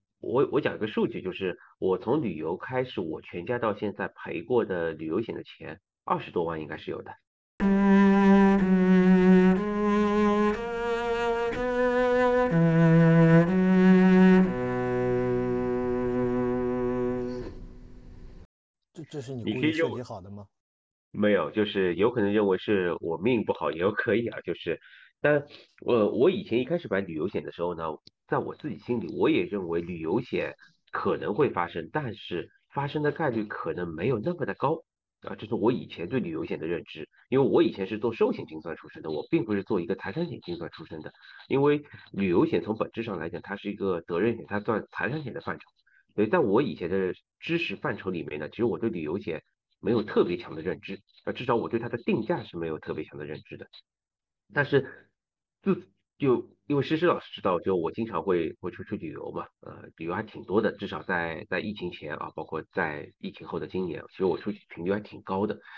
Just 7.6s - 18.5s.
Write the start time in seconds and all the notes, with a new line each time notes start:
7.60 G3
8.60 F#3
9.56 G#3
10.54 A#3
11.55 B3
12.50 E3
13.47 F#3
14.46 B2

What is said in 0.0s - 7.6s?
我我讲一个数据，就是我从旅游开始，我全家到现在赔过的旅游险的钱二十多万应该是有的。